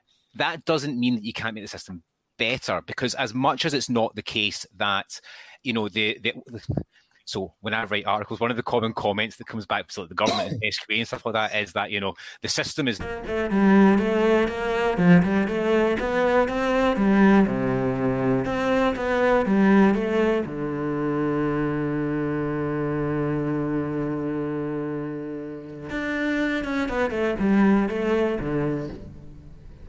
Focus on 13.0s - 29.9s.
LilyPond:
\new Staff \with { instrumentName = "cello" } { \time 4/4 \tempo 4 = 121 ais8 a8 g4 a4 ais4 | f8 g8 a4 b4 c'4 | g4 c2 c'4 | b4 g4 a4 d4~ |
d1~ | d1~ | d2 d'4. cis'8 | b8 a8 g4 a4 d4 | }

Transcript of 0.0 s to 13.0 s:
That doesn't mean that you can't make the system better, because as much as it's not the case that you know the, the so when I write articles, one of the common comments that comes back to like the government and SQA and stuff like that is that, you know, the system is